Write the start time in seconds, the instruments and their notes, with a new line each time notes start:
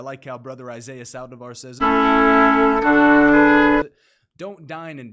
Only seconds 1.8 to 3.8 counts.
1.80 bassoon A3, clarinet C#4, oboe E4, flute A4
2.81 bassoon D3, clarinet D4, oboe F#4
3.32 oboe G#4, flute B4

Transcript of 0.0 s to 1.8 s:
like how Brother Isaiah Saldivar says